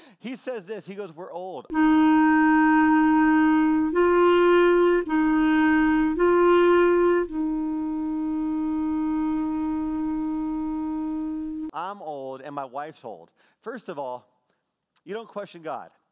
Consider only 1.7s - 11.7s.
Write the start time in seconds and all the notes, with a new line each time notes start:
1.70 D#4
3.92 F4
5.06 D#4
6.15 F4
7.26 D#4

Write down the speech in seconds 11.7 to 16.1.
I'm old, and my wife's old. First of all, you don't question God.